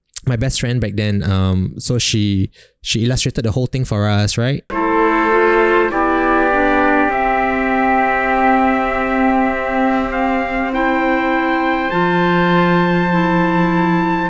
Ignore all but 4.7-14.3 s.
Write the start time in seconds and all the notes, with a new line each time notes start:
4.70 A3 E4 A4 C5
5.30 F4
5.90 B3 E4 G4 D5
6.51 D4
7.08 C4 E5
10.11 F5
10.72 E4 C5 G5
11.90 F3 F4 A5
13.11 E4